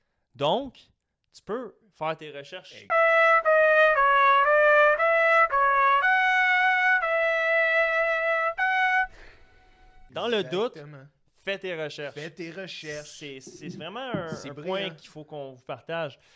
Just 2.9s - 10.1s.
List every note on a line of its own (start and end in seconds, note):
2.90 3.41 E5
3.44 3.95 D#5
3.95 4.45 C#5
4.45 4.96 D5
4.98 5.49 E5
5.50 6.01 C#5
6.01 7.01 F#5
7.01 8.55 E5
8.57 9.08 F#5